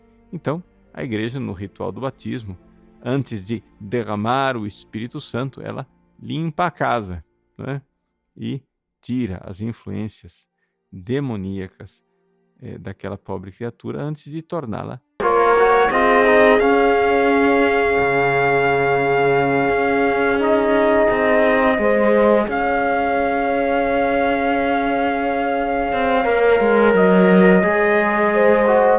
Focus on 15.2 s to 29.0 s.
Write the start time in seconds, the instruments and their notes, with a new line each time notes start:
15.20 cello A#3, trombone F4, horn A#4, trumpet C#5
15.58 trombone F#4
15.91 cello C4, trombone F4, horn G#4, trumpet D#5
16.25 trombone D#4
16.59 cello C#4, trombone C#4, trumpet F5
17.98 cello C#3
19.68 cello C#4
20.39 trombone D#4, trumpet D#5
21.10 cello C4
21.76 cello G#3, trombone G#4, horn C5
22.46 cello C#4, horn C#5, trumpet F5
25.92 cello C4
26.24 cello A#3, trombone A#4
26.60 cello G#3
26.94 cello F#3, trumpet D#5
27.62 cello G#3, trombone G#4
28.34 horn C5
28.67 trombone F#4